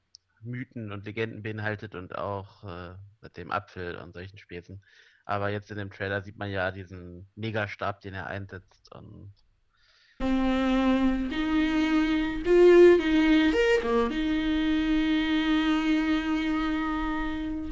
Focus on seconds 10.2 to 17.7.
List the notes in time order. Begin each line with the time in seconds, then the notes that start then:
10.20 C4
11.31 D#4
12.45 F4
12.99 D#4
13.53 A#4
13.82 A#3
14.10 D#4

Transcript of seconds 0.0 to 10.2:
Mythen und Legenden beinhaltet und auch äh, mit dem Apfel und solchen Späßen. Aber jetzt in dem Trailer sieht man ja diesen Megastab, den er einsetzt und